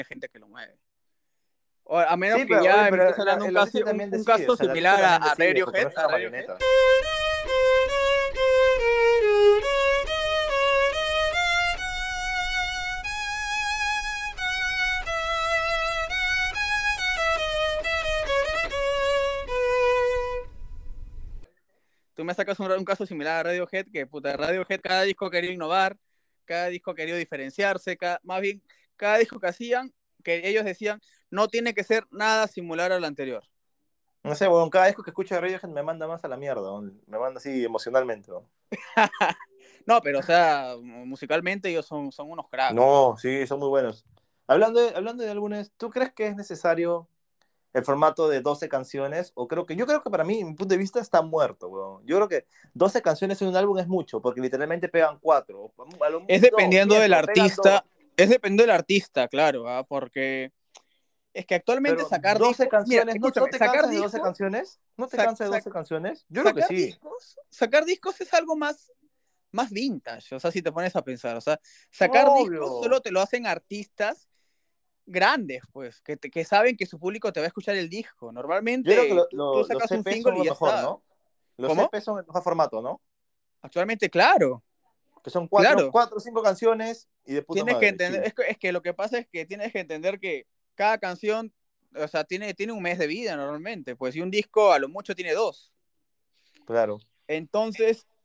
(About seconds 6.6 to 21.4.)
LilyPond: \new Staff \with { instrumentName = "violin" } { \time 4/4 \tempo 4 = 139 c''4 dis''4 c''4 cis''4 | c''4 ais'4 gis'4 cis''4 | dis''4 cis''4 dis''4 f''4 | fis''2. gis''4~ |
gis''2 fis''4. e''8~ | e''2 fis''4 gis''4 | fis''8 e''8 dis''4 e''8 dis''8 cis''8 dis''16 e''16 | cis''4.~ cis''16 b'2~ b'16 | }